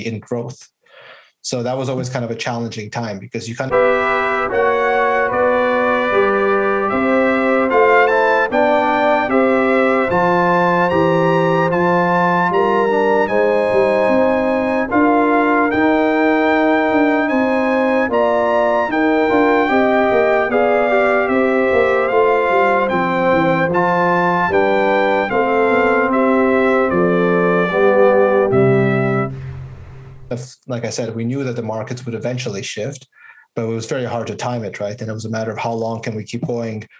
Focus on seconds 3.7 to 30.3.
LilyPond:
<<
  \new Staff \with { instrumentName = "trumpet" } { \time 4/4 \tempo 4 = 75 e''4 fis''4 d''2 | e''4 f''8 a''8 g''4 e''4 | a''4 ais''4 a''4 ais''4 | gis''2 f''4 g''4~ |
g''4 gis''4 ais''4 g''4~ | g''4 f''4 e''4 f''4 | g''4 a''4 g''4 f''4 | e''4 d''2 e''4 | }
  \new Staff \with { instrumentName = "horn" } { \time 4/4 b'4 cis''4 b'2 | c''2 d''4 c''4~ | c''2. ais'4 | c''2 ais'2~ |
ais'4 c''4 d''4 ais'4 | dis''4 d''4 c''2~ | c''2 b'4 a'4 | g'4 a'4 g'2 | }
  \new Staff \with { instrumentName = "trombone" } { \time 4/4 g'4 fis'2 g'4~ | g'4 f'8 e'8 d'4 g'4 | f'4 g'4 f'4. d'8 | dis'2 f'4 dis'4~ |
dis'2 f'4 dis'8 f'8 | g'4 gis'8 g'4. f'4 | c'4 f'4 d'4 c'4~ | c'2 b4 g4 | }
  \new Staff \with { instrumentName = "tuba" } { \time 4/4 b4 ais4 b4 g4 | c'4 a4 b4 c'4 | f4 e4 f4 g4 | gis8 g8 c'4 d'4 dis'4~ |
dis'8 d'8 c'4 ais4 dis'8 d'8 | c'8 ais8 b4 c'8 ais8 a8 g8 | f8 e8 f4 g4 a8 b8 | c'4 f4 g4 c4 | }
>>